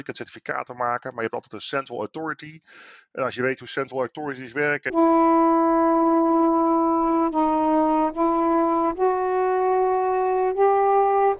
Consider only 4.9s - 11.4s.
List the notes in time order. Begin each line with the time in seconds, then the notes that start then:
4.90 E4
7.30 D#4
8.12 E4
8.94 F#4
10.54 G4